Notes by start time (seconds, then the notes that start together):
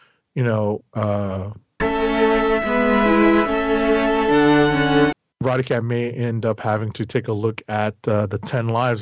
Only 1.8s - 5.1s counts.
1.80 A3 C#4 A4 E5
2.63 G#3 B3 B4
3.05 E4
3.45 A3 C#4 A4
4.28 D3 D4 F#5
4.70 C#4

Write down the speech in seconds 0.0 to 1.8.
you know, uh,